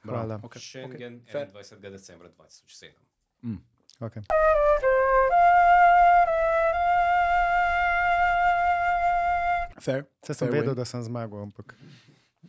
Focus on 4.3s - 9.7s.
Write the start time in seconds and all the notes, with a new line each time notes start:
4.30 D#5
4.54 D5
4.81 C5
5.29 F5
6.25 E5
6.73 F5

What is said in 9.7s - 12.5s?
Fair. Vse sem Fair vedel, win. da sem zmagal, ampak.